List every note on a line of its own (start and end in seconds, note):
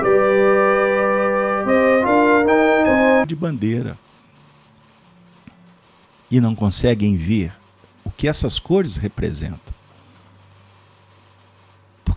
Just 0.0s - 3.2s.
0.00 1.64 G3
0.00 2.01 G4
0.00 1.64 B4
0.00 1.66 D5
1.64 2.05 C4
1.64 2.05 C5
1.64 2.05 D#5
2.01 2.44 D4
2.01 2.41 F4
2.01 2.84 A#4
2.01 2.46 F5
2.44 2.85 D#4
2.44 3.24 D#4
2.44 2.84 G5
2.84 3.24 C4
2.84 3.24 C5
2.84 3.24 G#5